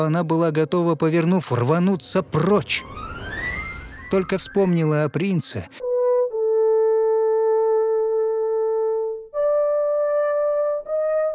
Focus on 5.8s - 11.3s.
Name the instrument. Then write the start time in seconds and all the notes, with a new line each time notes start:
horn
5.80 B4
6.30 A4
9.32 D5
10.85 D#5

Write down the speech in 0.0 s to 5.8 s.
она была готова, повернув, рвануться прочь. Только вспомнила о принце,